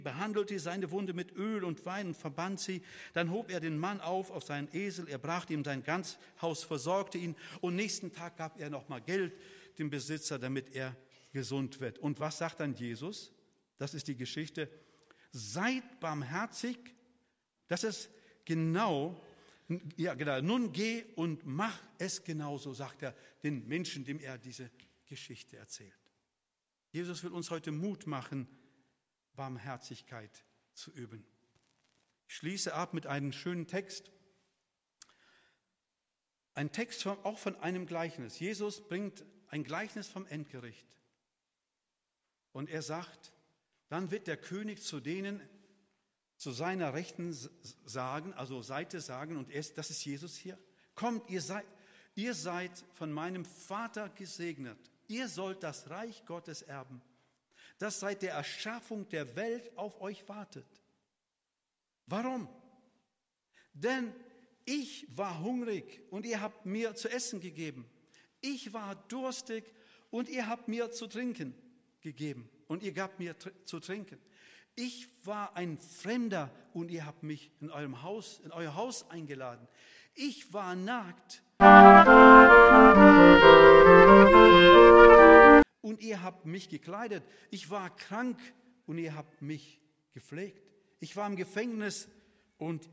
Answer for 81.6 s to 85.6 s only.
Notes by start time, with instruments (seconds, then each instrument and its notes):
81.60 bassoon G3, clarinet A#3, oboe D4, flute G4
81.82 oboe E4
82.04 bassoon A3, clarinet C4, oboe F4, flute C5
82.47 bassoon A#3, clarinet A#3, flute D5
82.69 bassoon A3, clarinet C4
82.92 bassoon G3, clarinet D4, oboe A#4
83.16 bassoon F3
83.40 bassoon E3, clarinet G4, flute C5
83.85 bassoon F3, oboe A4
84.05 bassoon G3, oboe A#4
84.25 clarinet F4, oboe C5
84.32 bassoon A3
84.50 bassoon F3
84.71 bassoon A#3, flute D5
84.96 oboe A#4
85.08 oboe A4
85.17 clarinet E4, oboe G4
85.42 clarinet D4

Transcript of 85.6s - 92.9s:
und ihr habt mich gekleidet. Ich war krank und ihr habt mich gepflegt. Ich war im Gefängnis und